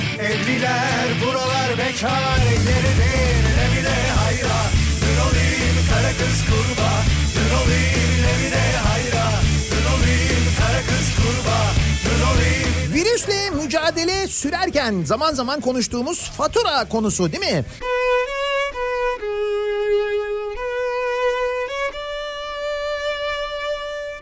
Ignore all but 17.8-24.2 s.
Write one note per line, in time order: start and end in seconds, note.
17.81 18.26 B4
18.26 18.72 C#5
18.73 19.18 B4
19.19 20.55 G#4
20.55 21.68 B4
21.68 21.91 C#5
21.92 24.21 D5